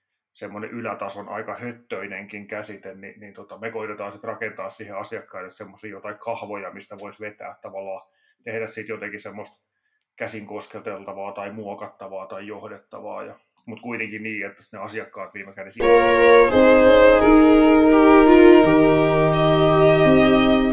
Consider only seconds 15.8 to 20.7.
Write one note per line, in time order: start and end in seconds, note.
15.80 16.51 A#3
15.80 16.50 F4
15.80 16.48 A#4
15.80 16.51 C#5
16.48 16.85 C4
16.48 20.72 D#4
16.48 17.89 G#4
16.48 17.20 C5
16.85 17.20 C#4
17.20 18.63 D#4
17.20 19.31 A#4
17.92 18.26 G4
18.26 18.62 F4
18.63 20.04 D#3
18.63 20.72 G4
19.32 20.72 D#5
20.04 20.72 C4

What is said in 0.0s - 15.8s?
semmoinen ylätason aika höttöinenkin käsite, niin, niin tota, me koitetaan sitten rakentaa siihen asiakkaille semmoisia jotain kahvoja, mistä voisi vetää tavallaan, tehdä siitä jotenkin semmoista käsin kosketeltavaa tai muokattavaa tai johdettavaa, ja, mutta kuitenkin niin, että ne asiakkaat viime kädessä